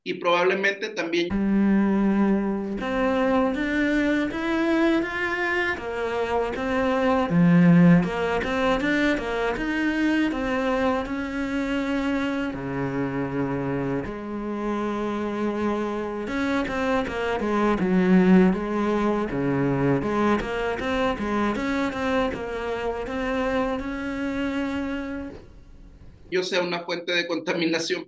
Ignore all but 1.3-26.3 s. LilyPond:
\new Staff \with { instrumentName = "cello" } { \time 4/4 \tempo 4 = 80 g2 c'4 d'4 | e'4 f'4 ais4 c'4 | f4 ais8 c'8 d'8 ais8 dis'4 | c'4 cis'2 cis4~ |
cis4 gis2. | cis'8 c'8 ais8 gis8 fis4 gis4 | cis4 gis8 ais8 c'8 gis8 cis'8 c'8 | ais4 c'4 cis'2 | }